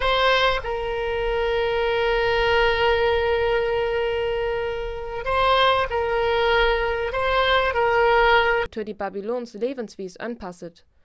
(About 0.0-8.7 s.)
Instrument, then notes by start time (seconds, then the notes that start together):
oboe
0.00 C5
0.63 A#4
5.24 C5
5.90 A#4
7.12 C5
7.74 A#4